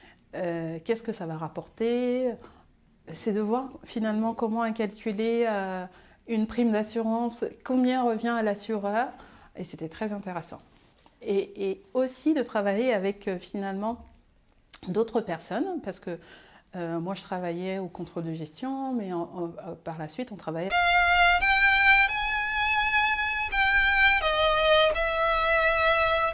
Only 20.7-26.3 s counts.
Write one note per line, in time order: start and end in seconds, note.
20.70 21.40 F5
21.40 22.08 G5
22.08 23.49 G#5
23.51 24.21 G5
24.21 24.91 D#5
24.94 26.33 E5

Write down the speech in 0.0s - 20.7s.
euh, qu'est-ce que ça va rapporter, c'est de voir finalement comment calculer une prime d'assurance, combien revient à l'assureur, et c'était très intéressant. Et, et, aussi de travailler avec finalement d'autres personnes, parce que euh, moi, je travaillais au contrôle de gestion, mais euh, par la suite, on travaillait